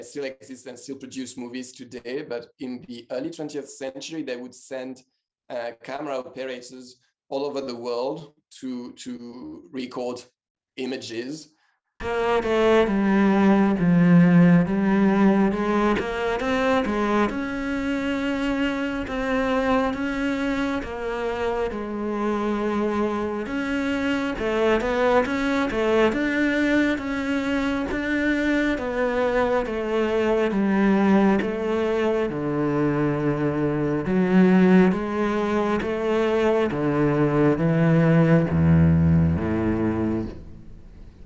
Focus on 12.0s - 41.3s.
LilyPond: \new Staff \with { instrumentName = "cello" } { \time 4/4 \tempo 4 = 68 ais8 a8 g4 f4 g4 | gis8 ais8 c'8 gis8 cis'2 | c'4 cis'4 ais4 gis4~ | gis4 cis'4 a8 b8 cis'8 a8 |
d'4 cis'4 d'4 b4 | a4 g4 a4 d4~ | d4 fis4 gis4 a4 | d4 e4 e,4 a,4 | }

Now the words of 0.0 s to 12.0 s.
still exist and still produce movies today, but in the early 20th century, they would send uh, camera operators all over the world to, to record images.